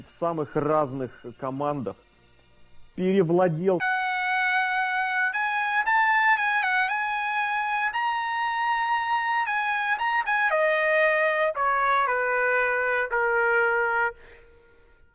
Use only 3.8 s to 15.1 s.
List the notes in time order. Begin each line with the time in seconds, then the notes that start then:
3.80 F#5
5.33 G#5
5.85 A5
6.37 G#5
6.63 F#5
6.88 G#5
7.93 A#5
9.46 G#5
9.98 A#5
10.25 G#5
10.50 D#5
11.55 C#5
12.07 B4
13.11 A#4